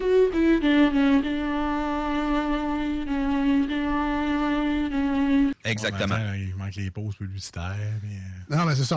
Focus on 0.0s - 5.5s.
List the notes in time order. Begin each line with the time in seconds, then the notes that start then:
0.00 F#4
0.33 E4
0.61 D4
0.91 C#4
1.23 D4
3.06 C#4
3.68 D4
4.90 C#4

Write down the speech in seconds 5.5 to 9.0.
Exactement. Ouais, mais attends, il manque les pauses publicitaires. mais, euh, Non, mais c'est ça.